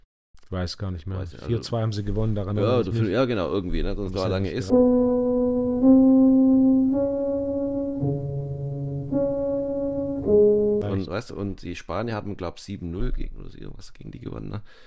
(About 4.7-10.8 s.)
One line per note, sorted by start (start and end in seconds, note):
4.70 5.81 B3
5.81 6.91 C4
6.91 8.01 C#4
8.01 9.11 C#3
9.11 10.22 C#4
10.26 10.82 G#3